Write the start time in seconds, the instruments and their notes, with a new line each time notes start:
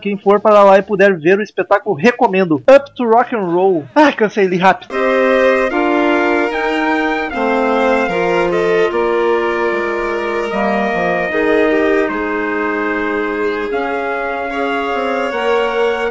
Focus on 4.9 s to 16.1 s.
4.90 bassoon C4, clarinet G4, violin C5, trumpet D#5
5.69 bassoon D4, clarinet F4, violin A#4, trumpet F5
6.49 bassoon D#4, clarinet D#4, trumpet G5
7.30 bassoon A3, clarinet C4, violin C5, trumpet F5
8.07 bassoon F3, clarinet F4, violin A#4
8.51 violin A4, trumpet D#5
8.91 bassoon A#3, violin A#4, trumpet D5
9.71 bassoon G#3
10.50 bassoon G3, clarinet A#3, trumpet D#5
10.94 bassoon F3
11.29 bassoon D#3, clarinet D#4, violin G#4
11.70 violin G4
12.08 bassoon G#3, violin G#4, trumpet C5
13.70 clarinet C#4, bassoon C#4, trumpet F5
14.50 clarinet G#4, violin C#5
14.94 bassoon C4
15.31 bassoon A#3, clarinet A#4, trumpet F#5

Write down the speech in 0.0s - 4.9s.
Quem for para lá e puder ver o espetáculo, recomendo. Up to Rock and Roll. Ai, cansei ali rápido.